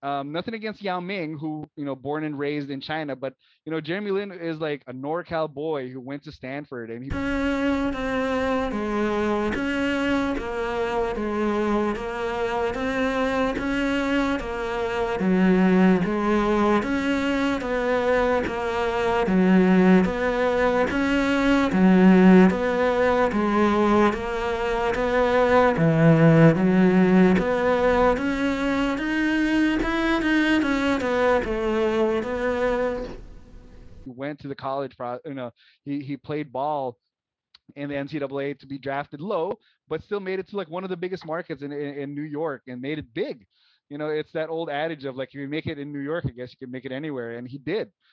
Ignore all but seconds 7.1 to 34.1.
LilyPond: \new Staff \with { instrumentName = "cello" } { \time 4/4 \tempo 4 = 74 cis'4 c'4 gis4 cis'4 | ais4 gis4 ais4 c'4 | cis'4 ais4 fis4 gis4 | cis'4 b4 ais4 fis4 |
b4 cis'4 fis4 b4 | gis4 ais4 b4 e4 | fis4 b4 cis'4 dis'4 | e'8 dis'8 cis'8 b8 a4 b4 | }